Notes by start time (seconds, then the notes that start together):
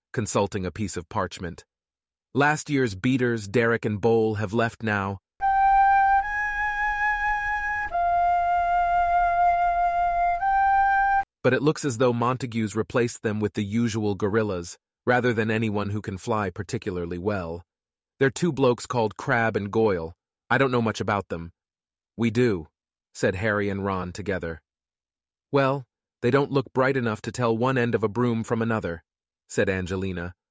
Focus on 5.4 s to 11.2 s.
5.40 G5
6.21 G#5
7.90 F5
10.39 G5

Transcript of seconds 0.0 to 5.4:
consulting a piece of parchment. Last year's beaters, Derrick and Bole, have left now,